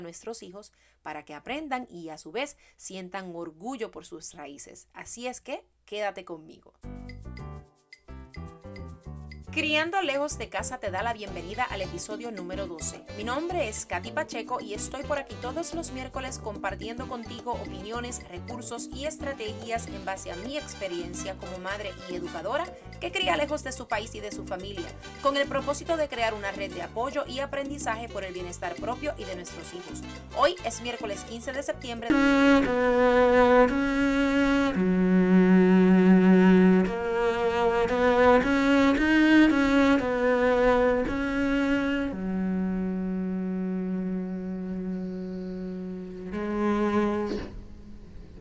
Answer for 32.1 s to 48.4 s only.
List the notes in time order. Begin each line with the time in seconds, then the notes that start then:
32.10 C#4
32.65 B3
33.69 C#4
34.75 F#3
36.86 A#3
37.88 B3
38.43 C#4
38.98 D#4
39.50 C#4
39.99 B3
41.08 C#4
42.12 F#3
46.32 G#3